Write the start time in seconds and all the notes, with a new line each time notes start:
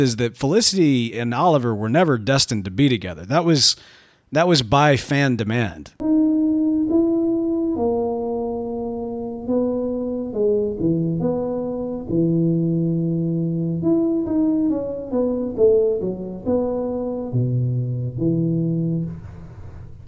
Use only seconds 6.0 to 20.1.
6.00 D#4
6.89 E4
7.75 A#3
9.47 B3
10.33 G#3
10.79 E3
11.19 B3
12.09 E3
13.82 E4
14.26 D#4
14.70 C#4
15.11 B3
15.57 A3
16.01 F#3
16.45 B3
17.32 B2
18.17 E3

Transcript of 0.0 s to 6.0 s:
is that Felicity and Oliver were never destined to be together. That was that was by fan demand.